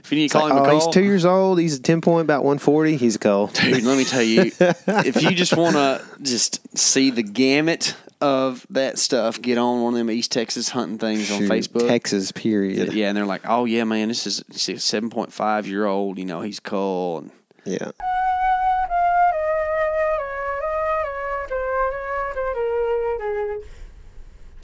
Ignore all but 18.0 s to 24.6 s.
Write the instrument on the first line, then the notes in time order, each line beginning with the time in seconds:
flute
18.00 F#5
18.88 F5
19.31 D#5
20.18 C#5
20.60 D#5
21.04 C#5
21.49 C5
21.90 C#5
22.35 C5
22.54 A#4
23.18 G#4